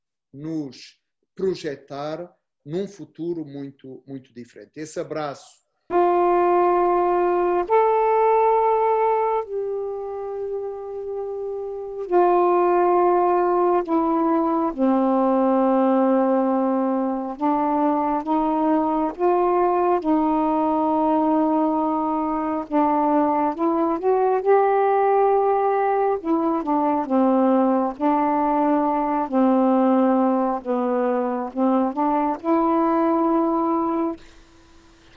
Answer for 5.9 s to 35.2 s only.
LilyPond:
\new Staff \with { instrumentName = "saxophone" } { \time 4/4 \tempo 4 = 68 f'2 a'2 | g'2. f'4~ | f'4 e'4 c'2~ | c'4 d'4 dis'4 f'4 |
dis'2. d'4 | e'8 fis'8 g'2 e'8 d'8 | c'4 d'4. c'4. | b4 c'8 d'8 e'2 | }